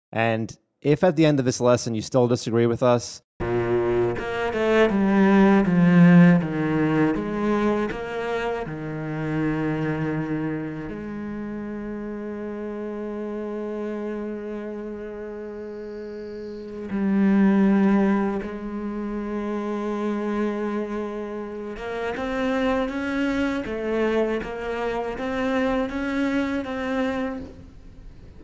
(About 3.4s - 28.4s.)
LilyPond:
\new Staff \with { instrumentName = "cello" } { \time 4/4 \tempo 4 = 80 ais,4 ais8 a8 g4 f4 | dis4 gis4 ais4 dis4~ | dis2 gis2~ | gis1~ |
gis2 g2 | gis1~ | gis8 ais8 c'4 cis'4 a4 | ais4 c'4 cis'4 c'4 | }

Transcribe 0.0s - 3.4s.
And if at the end of this lesson you still disagree with us